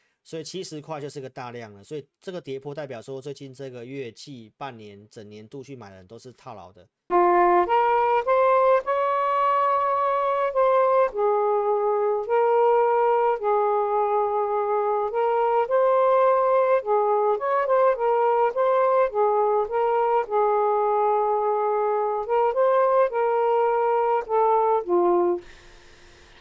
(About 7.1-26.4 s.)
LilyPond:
\new Staff \with { instrumentName = "saxophone" } { \time 4/4 \tempo 4 = 105 f'4 ais'4 c''4 cis''4~ | cis''2 c''4 gis'4~ | gis'4 ais'2 gis'4~ | gis'2 ais'4 c''4~ |
c''4 gis'4 cis''8 c''8 ais'4 | c''4 gis'4 ais'4 gis'4~ | gis'2~ gis'8 ais'8 c''4 | ais'2 a'4 f'4 | }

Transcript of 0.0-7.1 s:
所以七十块就是个大量了。所以这个跌破代表说，最近这个月季、半年、整年度去买的人都是套牢的。